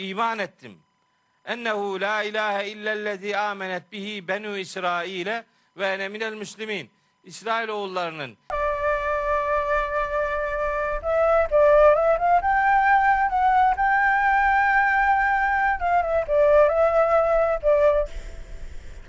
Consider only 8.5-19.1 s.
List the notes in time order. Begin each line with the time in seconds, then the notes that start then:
8.50 D5
11.02 E5
11.50 D5
11.94 E5
12.18 F5
12.41 G5
13.29 F#5
13.76 G5
15.80 F5
16.02 E5
16.27 D5
16.68 E5
17.62 D5